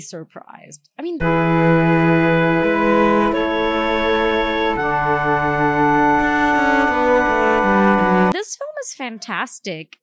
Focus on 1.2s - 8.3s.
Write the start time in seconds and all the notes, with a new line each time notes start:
1.20 E3 E4 G#4 B4
2.62 G#3 B4
3.32 A3 A4 C#5
4.76 D3 D4 F#5
6.20 D4
6.55 C#4
6.88 B3 B4
7.28 A3
7.62 G3
8.00 F#3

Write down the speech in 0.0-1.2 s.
surprised. I mean,